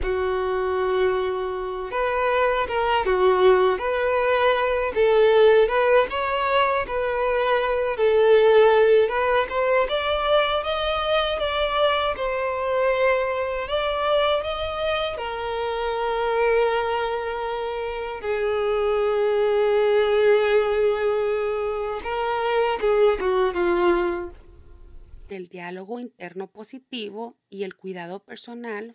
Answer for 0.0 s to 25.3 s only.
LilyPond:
\new Staff \with { instrumentName = "violin" } { \time 4/4 \tempo 4 = 79 fis'2~ fis'8 b'4 ais'8 | fis'4 b'4. a'4 b'8 | cis''4 b'4. a'4. | b'8 c''8 d''4 dis''4 d''4 |
c''2 d''4 dis''4 | ais'1 | gis'1~ | gis'4 ais'4 gis'8 fis'8 f'4 | }